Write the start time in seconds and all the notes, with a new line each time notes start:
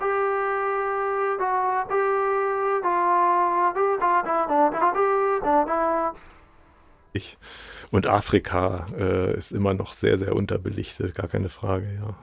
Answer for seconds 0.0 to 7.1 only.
0.00 G4
1.39 F#4
1.89 G4
2.83 F4
3.75 G4
4.00 F4
4.25 E4
4.48 D4
4.72 E4
4.81 F4
4.94 G4
5.43 D4
5.66 E4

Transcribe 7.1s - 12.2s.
ich. Und Afrika äh, ist immer noch sehr, sehr unterbelichtet, gar keine Frage, ja.